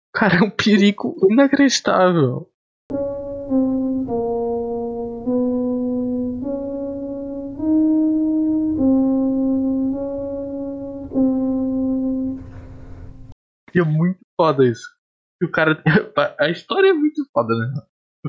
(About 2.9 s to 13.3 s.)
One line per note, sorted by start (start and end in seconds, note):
2.90 3.48 C#4
3.48 4.07 C4
4.07 5.25 A#3
5.25 6.41 B3
6.41 7.58 C#4
7.58 8.76 D#4
8.78 9.91 C4
9.91 11.09 C#4
11.14 12.31 C4